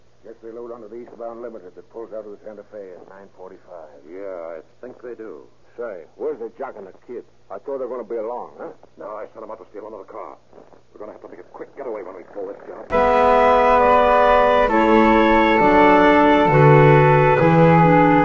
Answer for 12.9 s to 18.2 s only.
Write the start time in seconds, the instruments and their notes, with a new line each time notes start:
12.90 double bass G#3, clarinet B3 E5, flute B4
13.79 clarinet D5
14.68 double bass A3, clarinet E4 C#5, flute A4
15.59 double bass F#3, clarinet D4 D5
16.48 double bass D3, clarinet F#4 B4
17.38 double bass E3, clarinet E4, flute G#4
17.82 clarinet D4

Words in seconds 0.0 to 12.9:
Guess they load onto the eastbound limited that pulls out of the Santa Fe at 9.45. Yeah, I think they do. Say, where's the jock and the kid? I thought they were going to be along, huh? No, I sent them out to steal another car. We're going to have to make a quick getaway when we pull this job.